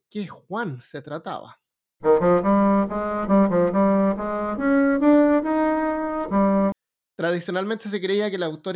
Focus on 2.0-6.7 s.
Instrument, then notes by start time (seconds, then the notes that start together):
bassoon
2.03 D#3
2.19 F3
2.42 G3
2.89 G#3
3.27 G3
3.49 F3
3.72 G3
4.16 G#3
4.57 C#4
5.00 D4
5.43 D#4
6.30 G3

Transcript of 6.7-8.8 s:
tradicionalmente se creía que el autor